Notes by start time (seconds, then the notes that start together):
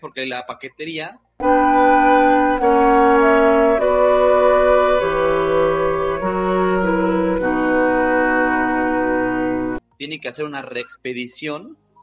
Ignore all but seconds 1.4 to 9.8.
1.40 B3 D4 B4 G5
2.58 A#3 C#4 C#5 F#5
3.20 E5
3.78 B3 F#4 B4 D5
4.99 E3 G4 C#5
6.20 F#3 F#4 A#4
6.82 E4 B4
7.39 B2 D#4 F#4